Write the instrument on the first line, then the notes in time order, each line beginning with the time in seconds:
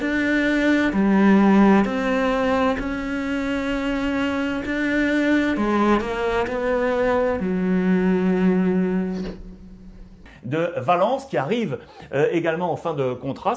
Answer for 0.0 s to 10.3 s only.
cello
0.00 D4
0.92 G3
1.84 C4
2.78 C#4
4.65 D4
5.56 G#3
6.00 A#3
6.47 B3
7.39 F#3